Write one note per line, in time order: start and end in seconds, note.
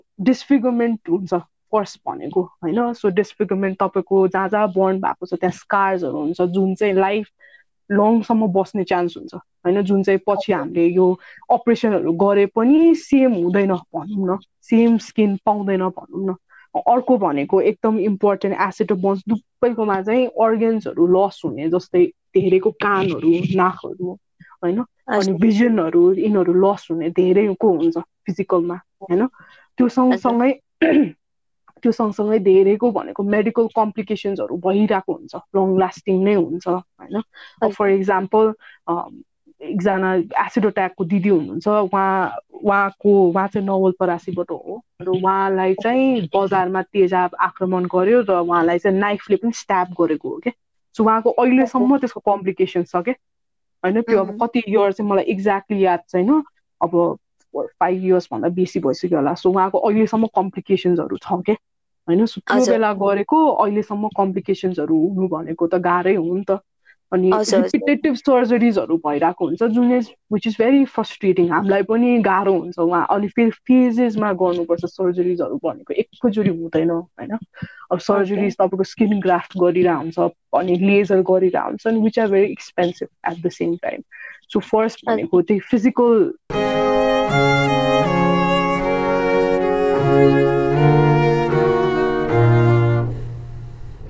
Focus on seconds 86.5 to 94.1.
86.50 87.29 G#3
86.50 87.29 C4
86.50 89.19 G#4
86.50 87.29 D#5
87.29 88.02 C#3
87.29 87.66 C#4
87.29 87.67 F5
87.66 88.04 C4
87.66 88.04 D#5
88.02 88.78 F3
88.02 90.74 C#4
88.02 88.81 C#5
88.78 89.93 F#3
88.78 89.60 A#4
89.19 89.96 F#4
89.60 90.76 G#4
89.98 90.74 C#3
89.98 91.92 F4
90.74 91.50 D3
90.74 93.09 A#3
90.74 91.51 A#4
91.51 92.29 D#3
91.51 92.28 F#4
91.92 92.68 D#4
92.30 93.07 A#2
92.30 93.07 F4
92.68 93.06 D4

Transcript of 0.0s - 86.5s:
डिस्फिगरमेन्ट हुन्छ। फर्स्ट भनेको होइन? सो डिस्फिगरमेन्ट तपाईँको जहाँ जहाँ बर्न भएको छ त्यहाँ स्कार्सहरू हुन्छ जुन चाहिँ लाइफ लङसम्म बस्ने चान्स हुन्छ होइन? जुन चाहिँ पछि हामीले यो अपरेसनहरू गरे पनि सेम हुँदैन भनौँ न सेम स्किन पाउँदैन भनौँ न। अर्को भनेको एकदम इम्पोर्टेन्ट एसिड बन्स दुबैकोमा चाहिँ अर्गेन्सहरू लस हुने जस्तै धेरैको कानहरू नाकहरू होइन? अनि भिजनहरू यिनीहरू लस हुने धेरैको हुन्छ फिजिकलमा होइन? त्यो सँगसँगै त्यो सँगसँगै धेरैको भनेको मेडिकल कम्प्लिकेसन्सहरू भइरहेको हुन्छ। लङ लास्टिङ नै हुन्छ होइन? फर इक्जाम्पल एकजना एसिड अट्याकको दिदी हुनुहुन्छ उहाँ उहाँको उहाँ चाहिँ नवलपरासीबाट हो। र उहाँलाई चाहिँ बजारमा तेजाब आक्रमण गर्यो र उहाँलाई चाहिँ नाइफले पनि स्ट्याप गरेको हो क्या? सो उहाँको अहिलेसम्म त्यसको कम्प्लिकेसन छ क्या? होइन? त्यो अब कति इयर चाहिँ मलाई एक्ज्याक्टली याद छैन। अब फाइभ इयर्सभन्दा बेसी भइसक्यो होला सो उहाँको अहिलेसम्म कम्प्लिकेसन्सहरू छ क्या होइन त्यो बेला गरेको अहिलेसम्म कम्प्लिकेसन्सहरू हुनु भनेको त गाह्रै हो नि त अनि रिपिटेटिभ सर्जरिजहरू भइरहेको हुन्छ जुन विच इज भेरी फ्रस्ट्रेटिङ हामीलाई पनि गाह्रो हुन्छ उहाँ अनि फेरि फेजेसमा गर्नुपर्छ सर्जरिजहरू भनेको एकैचोटि हुँदैन होइन अब सर्जरिज तपाईँको स्किन ग्राफ्ट हुन्छ अनि लेजर हुन्छ अनि which are very expensive at the same time so first भनेको त्यही फिजिकल